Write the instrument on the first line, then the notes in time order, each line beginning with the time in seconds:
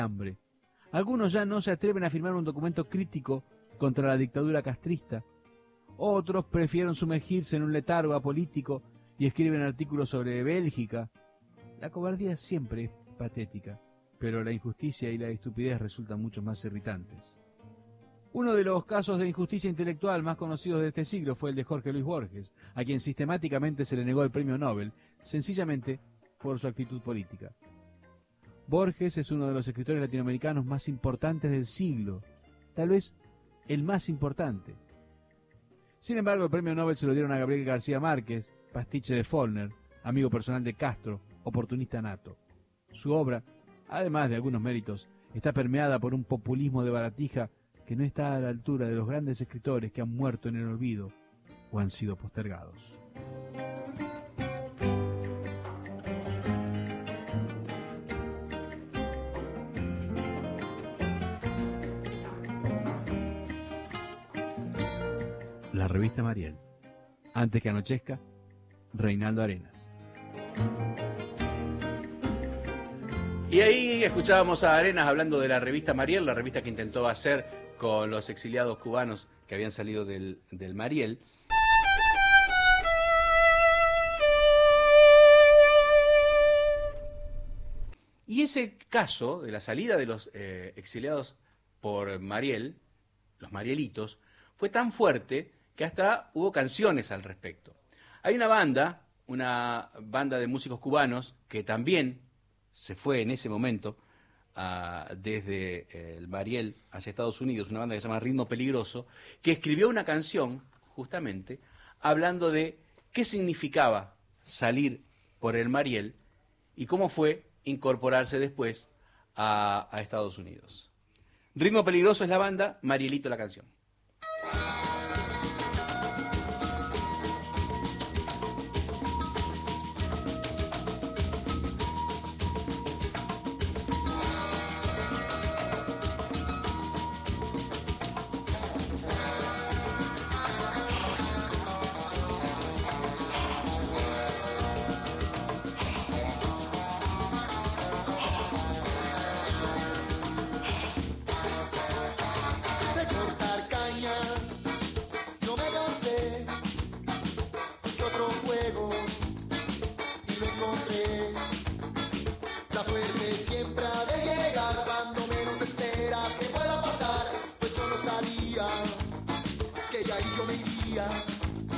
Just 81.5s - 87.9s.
violin
81.50 A5
81.84 G5
81.98 A5
82.14 G5
82.49 F#5
82.83 E5
84.20 D5